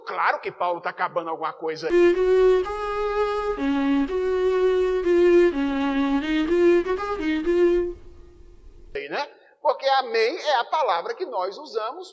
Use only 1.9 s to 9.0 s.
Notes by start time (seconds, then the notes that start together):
1.90 F4
2.13 F#4
2.64 G#4
3.57 C#4
4.08 F#4
5.03 F4
5.52 C#4
6.22 D#4
6.48 F4
6.85 F#4
6.97 G#4
7.19 D#4
7.44 F4